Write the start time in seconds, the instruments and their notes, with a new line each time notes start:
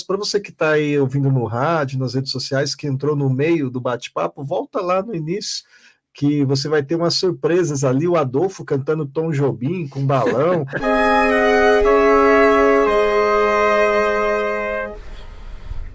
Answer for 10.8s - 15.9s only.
10.80 bassoon C4, viola G#4, trumpet D#5, violin G#5
11.30 violin F#5
11.83 bassoon C#4, trumpet C#5, violin E5
12.85 bassoon G#3, trumpet C5, violin D#5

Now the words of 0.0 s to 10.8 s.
Para você que está aí ouvindo no rádio, nas redes sociais, que entrou no meio do bate-papo, volta lá no início, que você vai ter umas surpresas ali. O Adolfo cantando Tom Jobim com balão.